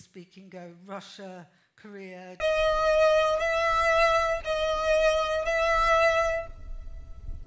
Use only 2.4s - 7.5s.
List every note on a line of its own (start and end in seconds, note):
2.40 3.39 D#5
3.39 4.41 E5
4.44 5.45 D#5
5.45 6.47 E5